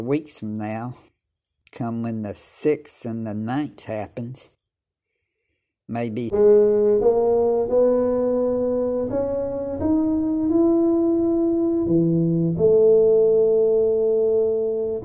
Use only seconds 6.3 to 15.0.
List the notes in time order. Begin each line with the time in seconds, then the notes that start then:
6.31 G#3
7.00 A#3
7.69 B3
9.09 C#4
9.80 D#4
10.49 E4
11.86 E3
12.57 A3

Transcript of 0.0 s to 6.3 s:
weeks from now. Come when the 6th and the ninth happens. Maybe